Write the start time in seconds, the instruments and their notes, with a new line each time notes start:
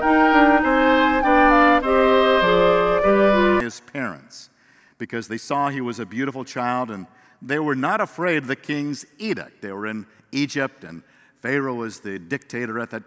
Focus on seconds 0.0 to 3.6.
0.00 clarinet D#4, bassoon D#4, oboe A#4, flute G5
0.32 bassoon D4
0.63 bassoon C4, oboe C5, flute G#5
1.22 bassoon B3, clarinet D4, oboe D5, flute G5
1.50 flute F5
1.81 bassoon C4, clarinet G4, oboe C5, flute D#5
2.41 bassoon F3, clarinet G#4, flute D5
3.02 bassoon G3, clarinet G4, oboe B4
3.32 clarinet F4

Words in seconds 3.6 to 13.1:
his parents because they saw he was a beautiful child and they were not afraid of the king's edict. They were in Egypt and Pharaoh was the dictator at that